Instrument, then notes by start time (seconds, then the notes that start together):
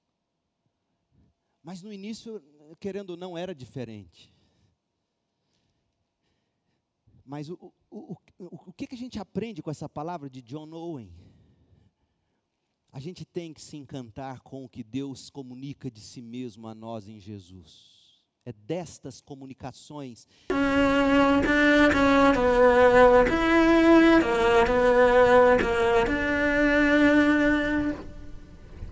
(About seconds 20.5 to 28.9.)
cello
20.50 C#4
21.45 D4
21.92 C#4
22.34 B3
23.29 E4
24.21 A#3
24.67 B3
25.61 A#3
26.06 D4